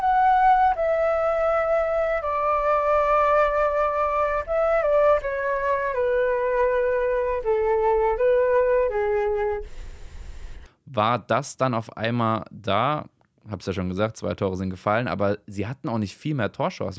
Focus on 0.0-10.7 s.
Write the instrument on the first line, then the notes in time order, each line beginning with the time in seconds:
flute
0.00 F#5
0.75 E5
2.21 D5
4.46 E5
4.82 D5
5.21 C#5
5.94 B4
7.43 A4
8.17 B4
8.89 G#4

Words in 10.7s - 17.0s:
war das dann auf einmal da, habe es ja schon gesagt, zwei Tore sind gefallen, aber sie hatten auch nicht viel mehr Torchancen.